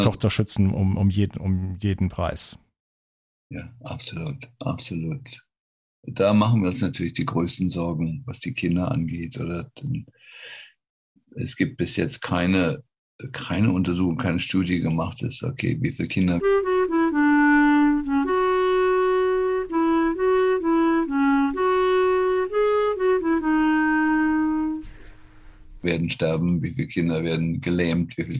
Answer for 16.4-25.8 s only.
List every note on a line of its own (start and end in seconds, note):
16.40 16.62 G4
16.62 16.86 F#4
16.88 17.11 E4
17.11 18.03 D4
18.03 18.24 C#4
18.24 19.65 F#4
19.69 20.15 E4
20.15 20.59 F#4
20.59 21.06 E4
21.06 21.53 C#4
21.53 22.47 F#4
22.49 22.96 G#4
22.96 23.19 F#4
23.20 23.40 E4
23.40 24.80 D#4